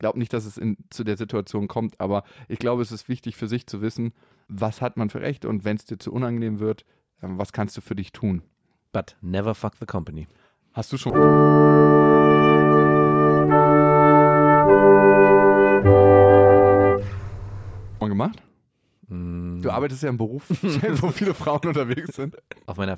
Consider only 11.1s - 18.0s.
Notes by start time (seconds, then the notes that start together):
11.10 D3 A3 F#4 D5
13.47 D4 A4
14.63 G3 G4 B4
15.82 G2 B3 D4 G4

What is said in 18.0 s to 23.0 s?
mal gemacht? Mm, Du arbeitest ja im Beruf, wo viele Frauen unterwegs sind. Auf meiner